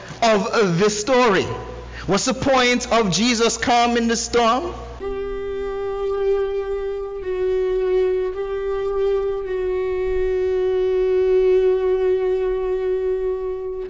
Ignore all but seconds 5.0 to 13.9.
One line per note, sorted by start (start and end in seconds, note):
5.00 7.22 G4
7.22 8.33 F#4
8.34 9.45 G4
9.45 13.89 F#4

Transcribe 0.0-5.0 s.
of uh, the story. What's the point of Jesus calming the storm?